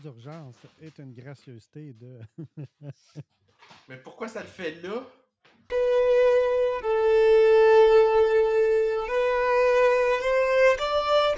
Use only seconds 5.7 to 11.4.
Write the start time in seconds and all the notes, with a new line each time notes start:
5.70 B4
6.81 A4
9.08 B4
10.21 C5
10.78 D5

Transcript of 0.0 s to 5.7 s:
d'urgence est une gracieuseté de. Mais pourquoi ça le fait là?